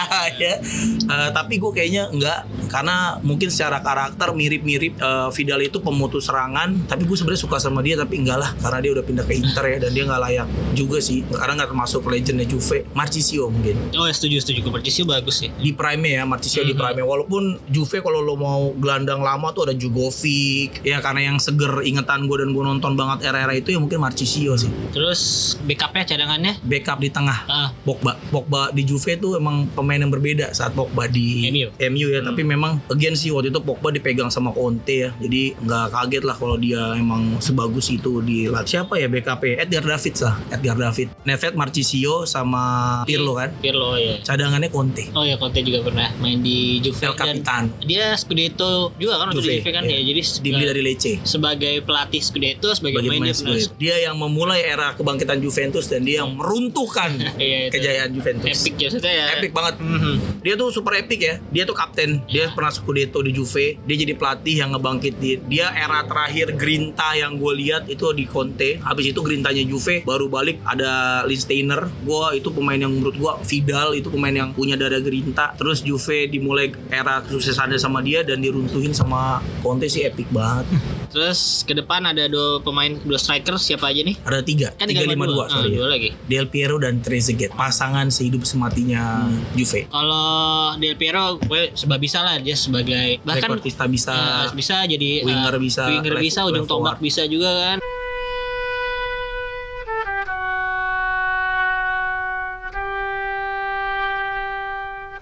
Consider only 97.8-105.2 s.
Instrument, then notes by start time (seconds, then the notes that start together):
oboe
97.80 B4
99.86 A4
100.05 G4
100.25 F#4
102.72 G4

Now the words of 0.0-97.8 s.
ya. Eh, tapi gue kayaknya enggak karena mungkin secara karakter mirip-mirip eh, Vidal itu pemutus serangan, tapi gue sebenarnya suka sama dia tapi enggak lah karena dia udah pindah ke Inter ya dan dia nggak layak juga sih karena nggak termasuk legendnya Juve. Marcisio mungkin Oh, ya, setuju setuju Kupertisi bagus sih. di prime ya Marcisio di Mhm. prime walaupun Juve kalau lo mau gelandang lama tuh ada Jugovic. Ya karena yang seger ingetan gue dan gue nonton banget era-era itu ya mungkin Marcisio sih. Terus backup-nya cadangannya? Backup di tengah. Ah, Pogba. Pogba di Juve tuh emang pemain yang berbeda saat Pogba di MU. ya. Tapi memang again sih waktu itu Pogba dipegang sama Conte ya. Jadi nggak kaget lah kalau dia emang sebagus itu di lat siapa ya BKP Edgar David lah. Edgar David. Neves Marcisio sama Pirlo kan? Pirlo ya. cadangannya Conte. Oh ya Conte juga pernah main di Juve El dan Capitan dia Scudetto juga kan waktu di Juve, kan iya. ya. Jadi dibeli dari Lecce sebagai pelatih Scudetto sebagai pemain pemain dia. Dia yang memulai era kebangkitan Juventus dan dia yang meruntuhkan Iya, kejayaan Juventus. epic ya ya. Epic banget. Mhm. Dia tuh super epic ya. Dia tuh kapten. Dia Iya. pernah Scudetto di Juve. Dia jadi pelatih yang ngebangkitin. Dia era terakhir Grinta yang gue lihat itu di Conte. Habis itu Grintanya Juve baru balik ada Linsteiner. Gua itu pemain yang menurut gua Vidal itu pemain yang punya dada Grinta. Terus Juve dimulai era kesuksesannya sama dia dan diruntuhin sama Conte sih epic banget. Terus ke depan ada dua pemain dua striker siapa aja nih? Ada tiga, Kan tiga lima dua, Ah, sorry. ya. dua lagi. Del Piero dan Trezeguet pasangan sehidup sematinya Hmm. Juve. Kalau Del Piero gue sebab bisa lah dia sebagai bahkan bisa, eh, bisa jadi eh, winger bisa, winger left- bisa ujung tombak bisa juga kan.